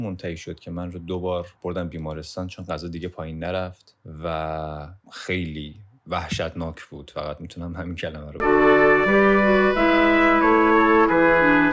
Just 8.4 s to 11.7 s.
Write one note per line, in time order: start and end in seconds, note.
8.40 9.04 D3
8.40 9.08 F#4
8.40 9.07 A4
8.40 9.73 D5
9.04 9.71 G3
9.04 9.41 G4
9.04 10.73 B4
9.42 9.75 F#4
9.75 10.41 G#3
9.75 11.39 E4
9.75 10.40 E5
10.40 11.07 A3
10.40 11.07 C#5
10.74 11.07 A4
11.07 11.72 E3
11.07 11.72 G#4
11.07 11.72 B4
11.39 11.72 D4